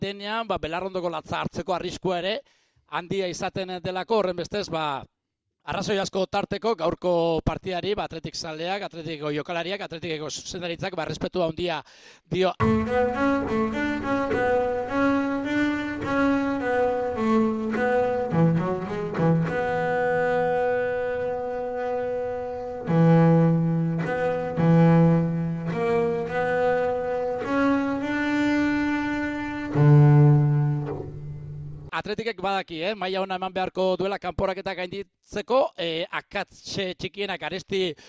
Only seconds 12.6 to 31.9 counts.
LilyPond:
\new Staff \with { instrumentName = "double bass" } { \time 4/4 \tempo 4 = 105 a8 b8 cis'8 a8 d'8 cis'8 b4 | cis'4 d'4 cis'4 b4 | a4 b4 e8 fis8 gis8 e8 | b1~ |
b2 e2 | b4 e2 ais4 | b2 cis'4 d'4~ | d'2 d2 | }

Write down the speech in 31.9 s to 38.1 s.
atletikek badaki, eh? maia hona eman beharko duela kanporak eta gainditzeko, eh, akatxe txikienak aresti